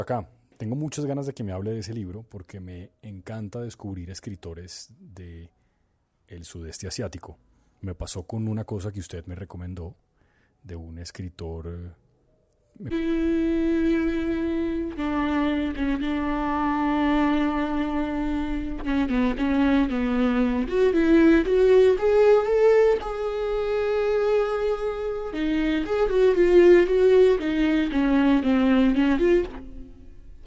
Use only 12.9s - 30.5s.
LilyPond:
\new Staff \with { instrumentName = "viola" } { \time 4/4 \tempo 4 = 116 e'1 | d'4. cis'8 d'2~ | d'2.~ d'8 cis'8 | b8 cis'4 b4. fis'8 e'8~ |
e'8 fis'4 gis'4 a'4 gis'8~ | gis'1 | dis'4 gis'8 fis'8 f'4 fis'4 | dis'4 cis'4 c'4 cis'8 f'8 | }